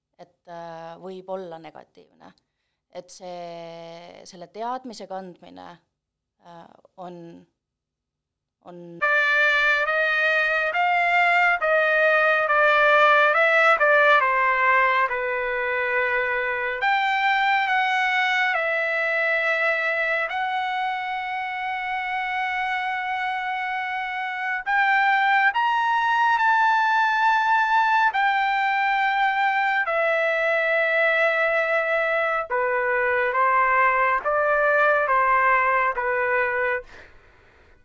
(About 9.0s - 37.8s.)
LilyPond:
\new Staff \with { instrumentName = "trumpet" } { \time 4/4 \tempo 4 = 69 d''4 dis''4 f''4 dis''4 | d''4 e''8 d''8 c''4 b'4~ | b'4 g''4 fis''4 e''4~ | e''4 fis''2.~ |
fis''2 g''4 ais''4 | a''2 g''2 | e''2. b'4 | c''4 d''4 c''4 b'4 | }